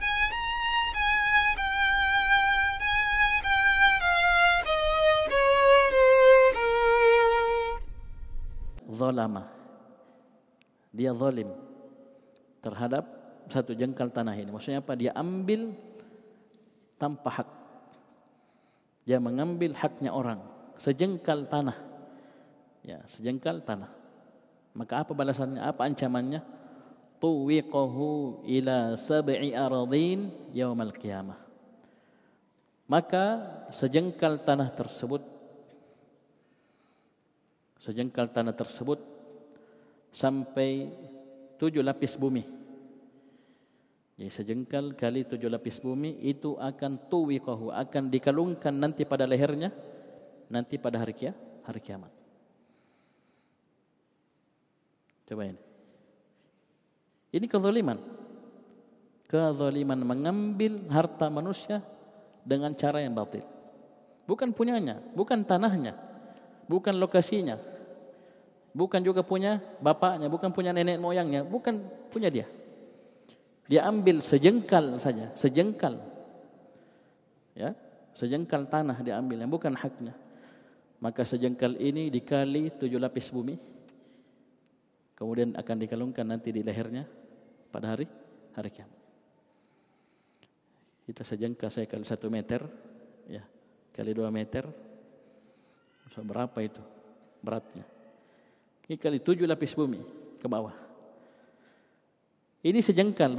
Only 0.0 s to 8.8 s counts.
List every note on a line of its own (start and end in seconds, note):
0.00 0.31 G#5
0.31 0.93 A#5
0.93 1.55 G#5
1.57 2.79 G5
2.79 3.41 G#5
3.43 4.00 G5
4.00 4.62 F5
4.65 5.27 D#5
5.30 5.90 C#5
5.90 6.52 C5
6.54 7.77 A#4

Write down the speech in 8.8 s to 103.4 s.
zalama. Dia zalim terhadap satu jengkal tanah ini. Maksudnya apa? Dia ambil tanpa hak. Dia mengambil haknya orang. Sejengkal tanah. Ya sejengkal tanah. Maka apa balasannya? Apa ancamannya? Tuwiqahu ila sab'i aradin yaumal qiyamah. Maka sejengkal tanah tersebut sejengkal tanah tersebut sampai tujuh lapis bumi jadi sejengkal kali tujuh lapis bumi itu akan tuwiqahu akan dikalungkan nanti pada lehernya nanti pada hari kia, hari kiamat Coba ini. Ini kezaliman. Kezaliman mengambil harta manusia dengan cara yang batil. Bukan punyanya, bukan tanahnya, bukan lokasinya, bukan juga punya bapaknya, bukan punya nenek moyangnya, bukan punya dia. Dia ambil sejengkal saja, sejengkal. Ya, sejengkal tanah dia ambil yang bukan haknya. Maka sejengkal ini dikali tujuh lapis bumi, kemudian akan dikalungkan nanti di lehernya pada hari hari kiamat. Kita sejengkal saya kali satu meter, ya kali dua meter, berapa itu beratnya? Ini kali tujuh lapis bumi ke bawah. Ini sejengkal.